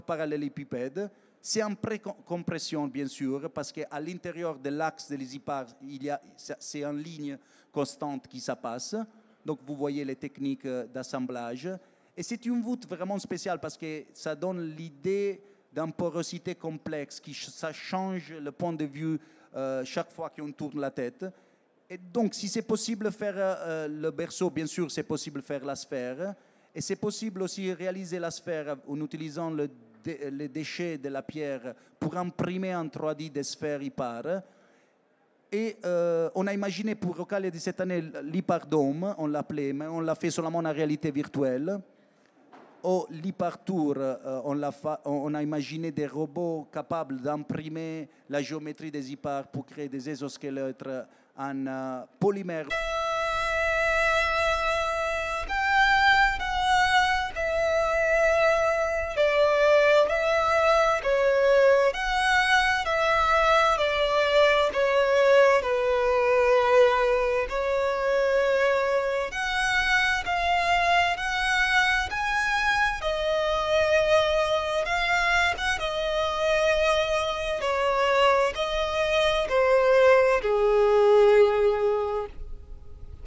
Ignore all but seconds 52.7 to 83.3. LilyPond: \new Staff \with { instrumentName = "violin" } { \time 4/4 \tempo 4 = 65 e''2. g''4 | fis''4 e''2 d''4 | e''4 cis''4 fis''4 e''4 | d''4 cis''4 b'2 |
cis''2 fis''4 f''4 | fis''4 gis''4 dis''2 | f''8. fis''16 dis''2 cis''4 | dis''4 c''4 gis'2 | }